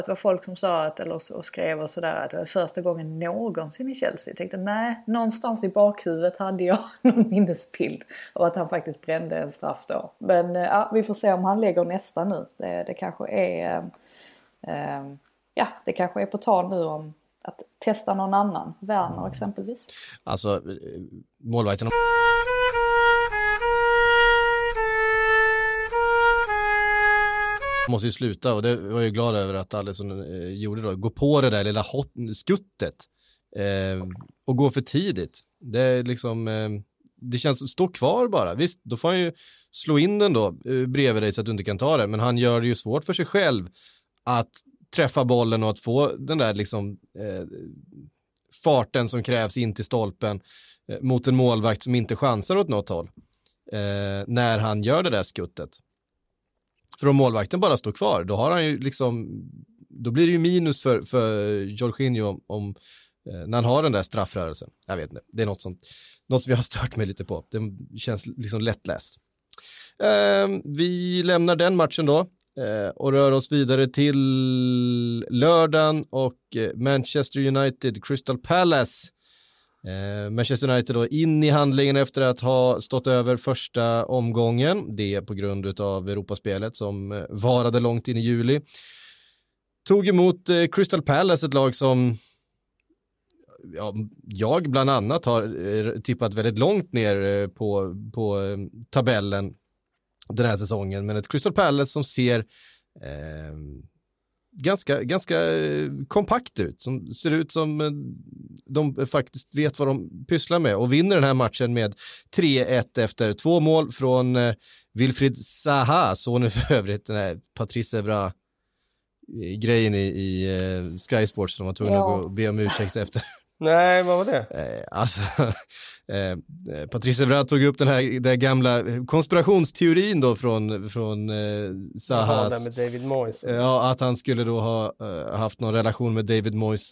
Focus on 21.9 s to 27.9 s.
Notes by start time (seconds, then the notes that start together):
21.90 A#4
22.45 B4
22.72 A#4
23.31 G#4
23.60 A#4
24.75 A4
25.91 A#4
26.47 G#4
27.60 C#5